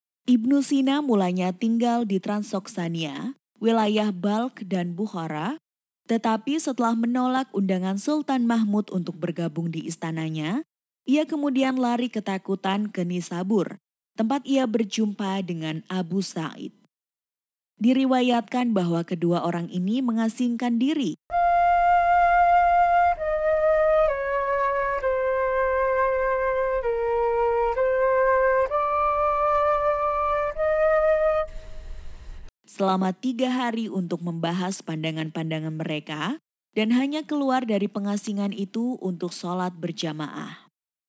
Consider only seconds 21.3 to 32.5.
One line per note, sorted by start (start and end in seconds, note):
21.30 23.15 F5
23.17 24.07 D#5
24.07 25.00 C#5
25.01 26.82 C5
26.82 27.74 A#4
27.75 28.68 C5
28.69 30.53 D5
30.55 31.47 D#5